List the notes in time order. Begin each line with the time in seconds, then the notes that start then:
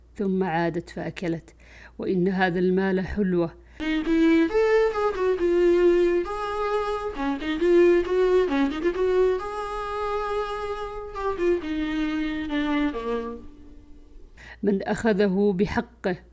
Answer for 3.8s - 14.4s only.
3.80 D#4
4.06 E4
4.49 A4
4.92 G#4
5.15 F#4
5.38 F4
6.24 G#4
7.15 C#4
7.41 D#4
7.59 F4
8.05 F#4
8.47 C#4
8.71 D#4
8.82 F4
8.95 F#4
9.39 G#4
11.15 G4
11.38 F4
11.62 D#4
12.49 D4
12.93 A#3